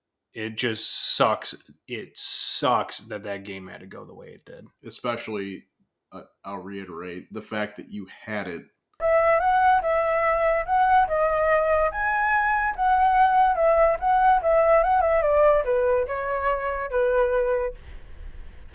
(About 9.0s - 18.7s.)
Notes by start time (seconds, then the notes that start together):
9.00 E5
9.39 F#5
9.81 E5
10.65 F#5
11.07 D#5
11.91 G#5
12.75 F#5
13.55 E5
13.99 F#5
14.42 E5
14.83 F#5
15.01 E5
15.22 D5
15.64 B4
16.07 C#5
16.90 B4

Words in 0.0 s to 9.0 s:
it just sucks. It sucks that that game had to go the way it did. especially uh, I'll reiterate the fact that you had it